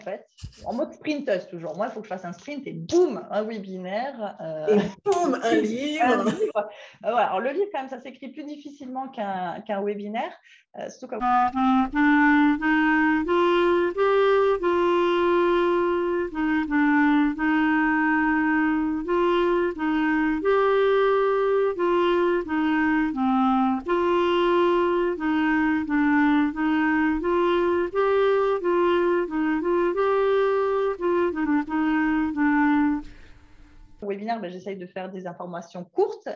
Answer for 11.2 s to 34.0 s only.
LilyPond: \new Staff \with { instrumentName = "clarinet" } { \time 4/4 \tempo 4 = 88 b8 c'8 d'4 dis'4 f'4 | g'4 f'2~ f'8 dis'8 | d'4 dis'2~ dis'8 f'8~ | f'8 dis'4 g'2 f'8~ |
f'8 dis'4 c'4 f'4.~ | f'8 dis'4 d'4 dis'4 f'8~ | f'8 g'4 f'4 dis'8 f'8 g'8~ | g'4 f'8 dis'16 d'16 dis'4 d'4 | }